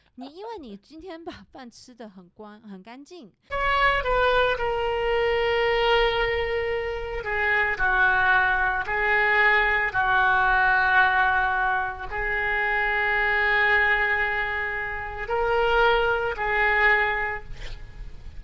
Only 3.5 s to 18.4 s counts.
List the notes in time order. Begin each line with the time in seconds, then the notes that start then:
3.50 C#5
4.04 B4
4.58 A#4
7.24 G#4
7.78 F#4
8.86 G#4
9.92 F#4
12.10 G#4
15.28 A#4
16.36 G#4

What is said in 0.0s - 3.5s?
你因为你今天把饭吃的很光很干净，